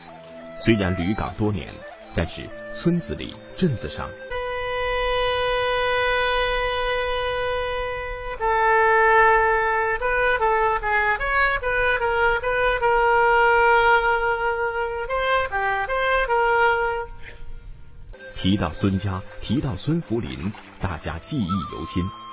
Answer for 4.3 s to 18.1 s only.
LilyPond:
\new Staff \with { instrumentName = "oboe" } { \time 4/4 \tempo 4 = 150 b'1~ | b'1~ | b'2~ b'16 a'4.~ a'16~ | a'2~ a'16 b'4 a'8.~ |
a'16 gis'4 cis''4 b'4 ais'8.~ | ais'16 b'4 ais'2~ ais'8.~ | ais'2. c''4 | g'4 c''4 ais'2 | }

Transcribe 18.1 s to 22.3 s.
提到孙家，提到孙福林，大家记忆犹新，